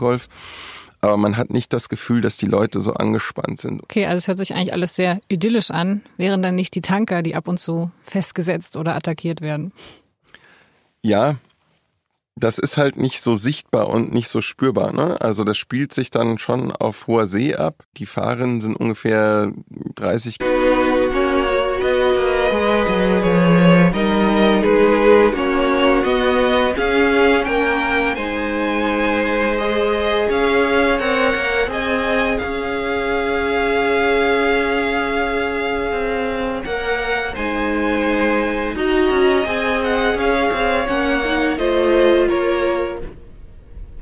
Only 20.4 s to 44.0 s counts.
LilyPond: <<
  \new Staff \with { instrumentName = "violin" } { \time 4/4 \tempo 4 = 85 b'4 cis''4 dis''2 | cis''4 dis''4 b'4 cis''4 | dis''4 f''4 g''4 gis''4~ | gis''4 dis''4 f''4 fis''4 |
gis''4 f''2.~ | f''2. fis''4 | gis''2 ais''4 gis''8 fis''8 | f''4 fis''4 dis''4 cis''4 | }
  \new Staff \with { instrumentName = "violin" } { \time 4/4 fis'2 b'2~ | b'4 ais'4 gis'4 fis'4~ | fis'4 gis'4 ais'4 c''4~ | c''2 cis''2 |
dis''4 cis''2.~ | cis''1 | c''2 dis''2 | cis''2 c''4 ais'4 | }
  \new Staff \with { instrumentName = "viola" } { \time 4/4 dis'4 cis'8 fis'4. gis'4~ | gis'4 dis'2 cis'4 | b4 cis'2 dis'4~ | dis'4 gis'2 ais'4 |
gis'1~ | gis'2. ais'4 | dis'2 fis'4 gis'4~ | gis'4 cis'8 dis'8 f'2 | }
  \new Staff \with { instrumentName = "cello" } { \time 4/4 b4 ais4 b8 ais8 gis8 fis8 | f4 g4 gis4 ais4 | b4 cis'4 ais4 gis4~ | gis2 cis'4 c'8 ais8 |
c'4 cis'2.~ | cis'2 c'4 ais4 | gis2 dis'8 cis'8 c'4 | cis'8 c'8 ais4 a4 ais4 | }
>>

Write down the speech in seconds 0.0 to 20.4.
Golf. Aber man hat nicht das Gefühl, dass die Leute so angespannt sind. Okay, also es hört sich eigentlich alles sehr idyllisch an. Wären dann nicht die Tanker, die ab und zu festgesetzt oder attackiert werden? Ja, das ist halt nicht so sichtbar und nicht so spürbar. Ne? Also das spielt sich dann schon auf hoher See ab. Die Fahrerinnen sind ungefähr 30